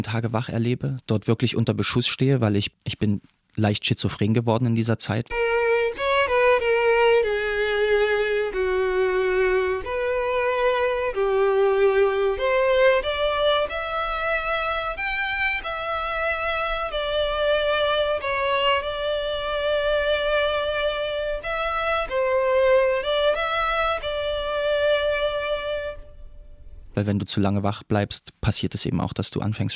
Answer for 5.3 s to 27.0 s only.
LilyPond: \new Staff \with { instrumentName = "violin" } { \time 4/4 \tempo 4 = 93 ais'4 cis''8 b'8 ais'4 gis'4~ | gis'4 fis'2 b'4~ | b'4 g'2 c''4 | d''4 e''2 g''4 |
e''2 d''2 | cis''4 d''2.~ | d''4 e''4 c''4. d''8 | e''4 d''2. | }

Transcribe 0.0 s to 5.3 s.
Tage wach erlebe, dort wirklich unter Beschuss stehe, weil ich, ich bin leicht schizophren geworden in dieser Zeit,